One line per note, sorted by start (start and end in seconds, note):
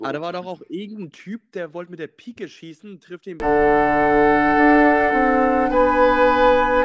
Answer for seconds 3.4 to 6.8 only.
3.40 4.55 D3
3.40 6.85 D4
3.40 5.70 A4
3.40 5.71 F#5
4.56 5.13 D4
5.13 5.69 C4
5.69 6.85 B3
5.69 6.85 B4
5.69 6.85 G#5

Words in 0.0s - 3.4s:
Aber da war doch auch irgendein Typ, der wollte mit der Pike schießen, trifft den